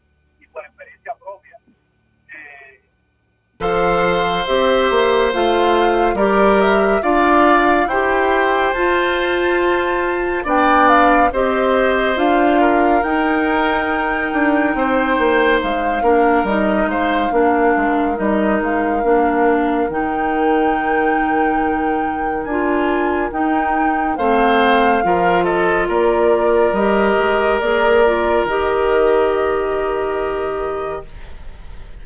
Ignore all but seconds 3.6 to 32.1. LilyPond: <<
  \new Staff \with { instrumentName = "flute" } { \time 4/4 \tempo 4 = 70 f''4 e''4 f''4 d''8 e''8 | f''4 g''4 a''2 | g''8 f''8 dis''4 f''4 g''4~ | g''2 f''4 dis''8 f''8~ |
f''4 dis''8 f''4. g''4~ | g''2 gis''4 g''4 | f''4. dis''8 d''4 dis''4 | d''4 dis''2. | }
  \new Staff \with { instrumentName = "oboe" } { \time 4/4 c''2. ais'4 | d''4 c''2. | d''4 c''4. ais'4.~ | ais'4 c''4. ais'4 c''8 |
ais'1~ | ais'1 | c''4 ais'8 a'8 ais'2~ | ais'1 | }
  \new Staff \with { instrumentName = "clarinet" } { \time 4/4 a'4 g'4 f'4 g'4 | f'4 g'4 f'2 | d'4 g'4 f'4 dis'4~ | dis'2~ dis'8 d'8 dis'4 |
d'4 dis'4 d'4 dis'4~ | dis'2 f'4 dis'4 | c'4 f'2 g'4 | gis'8 f'8 g'2. | }
  \new Staff \with { instrumentName = "bassoon" } { \time 4/4 f4 c'8 ais8 a4 g4 | d'4 e'4 f'2 | b4 c'4 d'4 dis'4~ | dis'8 d'8 c'8 ais8 gis8 ais8 g8 gis8 |
ais8 gis8 g8 gis8 ais4 dis4~ | dis2 d'4 dis'4 | a4 f4 ais4 g8 gis8 | ais4 dis2. | }
>>